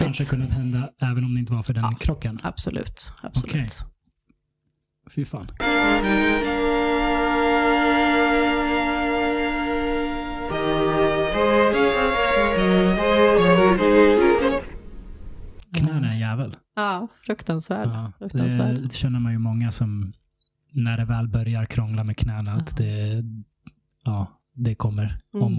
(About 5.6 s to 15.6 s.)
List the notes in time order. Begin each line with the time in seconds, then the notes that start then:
5.60 A#3 D4 A#4 F5
5.82 G#3
6.01 G3 D#4 G5
6.21 G#3
6.40 A#3 D4 F5
10.49 D#3 G4 D#5
11.32 G#3 G#4 C5
11.72 C#4 C#5 F5
11.93 C4
12.13 A#3 A#4
12.34 G#3
12.56 F#3 D#5
12.96 G#3 G#4 C5
13.37 F3 C#5
13.54 F#3 F#4 A#4
13.68 F4
13.76 G#3 D#4 G#4 C5
14.17 C#4 F4 A#4
14.34 A#3 C#4
14.41 C5
14.50 C#5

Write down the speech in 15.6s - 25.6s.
Knän är en jävel. Ja, fruktansvärd. Ja, fruktansvärd. det, känner man ju många som, när det väl börjar krångla med knäna, att det, ja, det kommer om Mm.